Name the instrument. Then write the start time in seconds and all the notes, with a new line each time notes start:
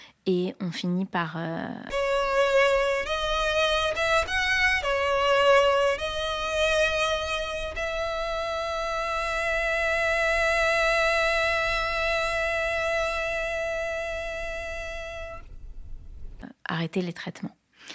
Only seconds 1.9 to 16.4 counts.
violin
1.90 C#5
3.06 D#5
3.95 E5
4.27 F#5
4.82 C#5
5.98 D#5
7.75 E5